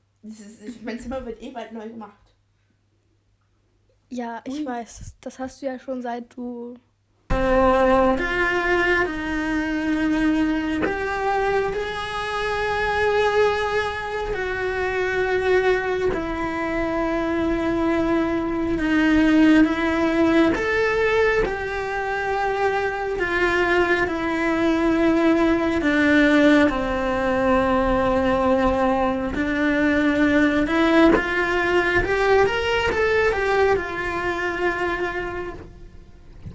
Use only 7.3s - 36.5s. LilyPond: \new Staff \with { instrumentName = "cello" } { \time 4/4 \tempo 4 = 68 c'4 f'4 dis'2 | g'4 gis'2. | fis'2 e'2~ | e'4 dis'4 e'4 a'4 |
g'2 f'4 e'4~ | e'4 d'4 c'2~ | c'4 d'4. e'8 f'4 | g'8 ais'8 a'8 g'8 f'2 | }